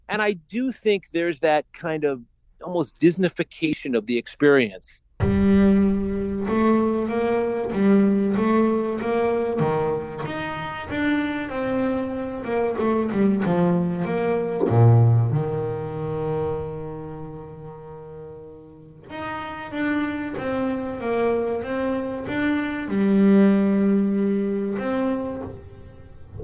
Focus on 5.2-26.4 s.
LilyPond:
\new Staff \with { instrumentName = "double bass" } { \time 4/4 \tempo 4 = 95 g2 a4 ais4 | g4 a4 ais4 dis4 | dis'4 d'4 c'4. ais8 | a8 g8 f4 ais4 ais,4 |
dis1~ | dis2 dis'4 d'4 | c'4 ais4 c'4 d'4 | g2. c'4 | }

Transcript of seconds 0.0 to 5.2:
And I do think there's that kind of almost Disneyfication of the experience